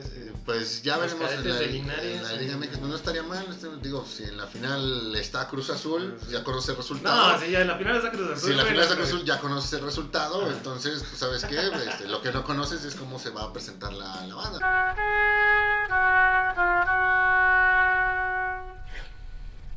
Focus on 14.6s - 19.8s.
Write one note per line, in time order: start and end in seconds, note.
14.60 14.92 F#4
14.96 15.89 G#4
15.89 16.52 F#4
16.56 16.85 F4
16.85 18.76 F#4